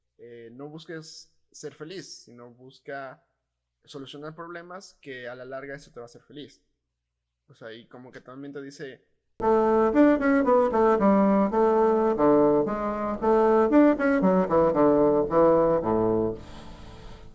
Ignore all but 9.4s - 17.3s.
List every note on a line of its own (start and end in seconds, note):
9.40 9.92 A3
9.93 10.19 D4
10.19 10.44 C#4
10.44 10.70 B3
10.72 10.98 A3
10.98 11.50 G3
11.50 12.16 A3
12.16 12.65 D3
12.65 13.17 G#3
13.21 13.69 A3
13.69 13.96 D4
13.98 14.21 C#4
14.21 14.47 F#3
14.48 14.73 E3
14.73 15.25 D3
15.29 15.81 E3
15.82 16.34 A2